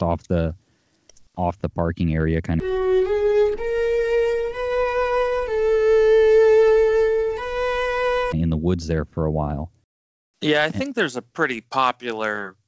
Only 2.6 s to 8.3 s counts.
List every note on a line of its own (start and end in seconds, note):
2.60 3.05 F#4
3.05 3.53 G#4
3.57 4.53 A#4
4.53 5.47 B4
5.47 7.37 A4
7.37 8.32 B4